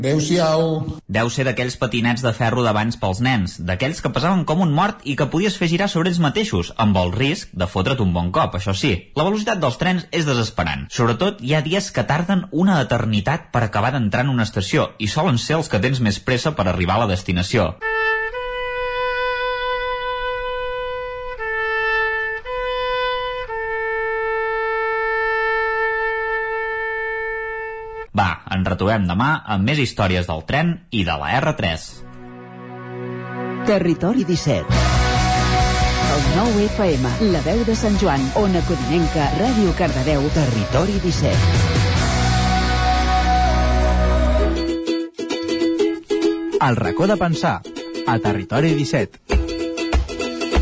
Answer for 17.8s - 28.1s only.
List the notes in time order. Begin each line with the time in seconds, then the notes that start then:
17.81 A4
18.32 B4
21.38 A4
22.44 B4
23.48 A4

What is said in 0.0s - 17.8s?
Adéu-siau. Deu ser d'aquells patinets de ferro d'abans pels nens, d'aquells que pesaven com un mort i que podies fer girar sobre ells mateixos, amb el risc de fotre't un bon cop, això sí. La velocitat dels trens és desesperant. Sobretot hi ha dies que tarden una eternitat per acabar d'entrar en una estació i solen ser els que tens més pressa per arribar a la destinació.